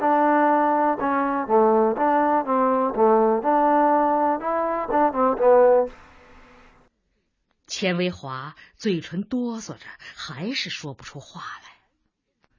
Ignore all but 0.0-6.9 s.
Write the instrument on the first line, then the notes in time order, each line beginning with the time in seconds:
trombone
0.00 D4
1.00 C#4
1.47 A3
1.96 D4
2.45 C4
2.95 A3
3.42 D4
4.39 E4
4.90 D4
5.12 C4
5.37 B3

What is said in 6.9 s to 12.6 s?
钱维华，嘴唇哆嗦着，还是说不出话来。